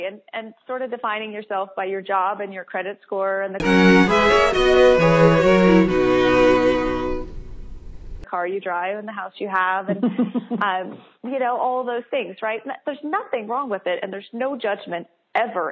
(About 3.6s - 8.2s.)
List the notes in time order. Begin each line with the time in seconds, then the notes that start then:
3.60 F#3 C#4 A#4 F#5
4.07 G#3 G#4 B4 E5
4.28 A#3 C#5
4.52 B3 F#4 D#5
4.76 B4
4.97 E3 G#4 C#5
5.39 F#3 F#4 A#4
5.66 E4
5.86 B2 D#4 F#4 B4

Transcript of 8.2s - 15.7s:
car you drive and the house you have and um you know all those things, right? There's nothing wrong with it and there's no judgment ever.